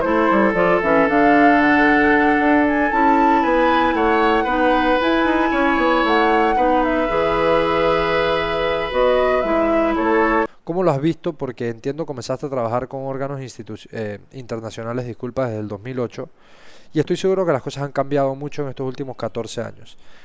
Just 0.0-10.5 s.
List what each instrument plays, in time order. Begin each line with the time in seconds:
0.00 bassoon A3, clarinet E4, oboe A4, flute C5
0.30 bassoon G3
0.53 bassoon F3, clarinet F4, flute D5
0.82 bassoon E3, clarinet C#4, flute E5
1.08 bassoon D3, clarinet D4, flute F5
1.61 flute F#5
2.39 bassoon D4
2.67 flute G#5
2.91 bassoon C#4, clarinet E4, flute A5
3.42 bassoon B3, oboe B4, flute G#5
3.93 bassoon A3, oboe C#5, flute F#5
4.44 bassoon B3, clarinet D#4, oboe B4
5.00 clarinet E4, bassoon E4, flute G#5
5.24 bassoon D#4
5.51 bassoon C#4, oboe C#5
5.77 bassoon B3
6.04 bassoon A3, flute F#5
6.55 bassoon B3, clarinet D#4, oboe B4
6.83 flute E5
7.08 bassoon E3, clarinet G#4
8.90 bassoon B3, clarinet F#4, flute D#5
9.41 bassoon G#3, clarinet E4, flute E5
9.95 bassoon A3, oboe A4, flute C#5